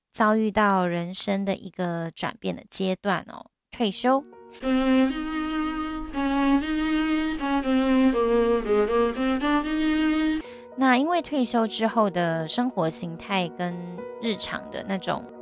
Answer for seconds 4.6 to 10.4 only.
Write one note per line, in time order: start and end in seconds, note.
4.62 5.10 C4
5.10 6.11 D#4
6.13 6.61 C#4
6.61 7.37 D#4
7.39 7.63 C#4
7.63 8.13 C4
8.13 8.63 A#3
8.65 8.87 G#3
8.87 9.13 A#3
9.16 9.40 C4
9.40 9.64 D4
9.64 10.39 D#4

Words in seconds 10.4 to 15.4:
那因为退休之后的生活形态跟日常的那种